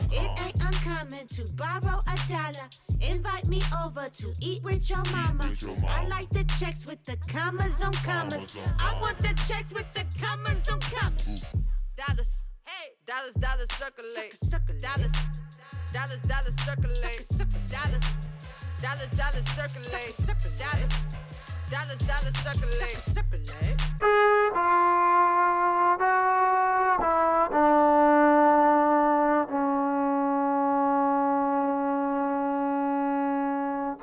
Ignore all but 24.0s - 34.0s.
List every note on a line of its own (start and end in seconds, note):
24.01 24.51 G#4
24.54 25.99 F4
25.99 26.99 F#4
27.00 27.50 E4
27.51 29.47 D4
29.47 33.97 C#4